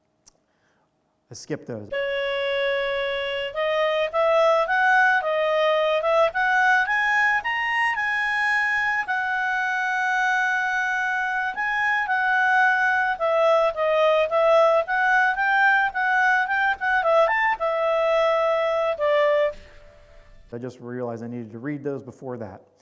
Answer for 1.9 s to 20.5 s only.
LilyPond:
\new Staff \with { instrumentName = "clarinet" } { \time 4/4 \tempo 4 = 109 cis''2. dis''4 | e''4 fis''4 dis''4. e''8 | fis''4 gis''4 ais''4 gis''4~ | gis''4 fis''2.~ |
fis''4. gis''4 fis''4.~ | fis''8 e''4 dis''4 e''4 fis''8~ | fis''8 g''4 fis''4 g''8 fis''8 e''8 | a''8 e''2~ e''8 d''4 | }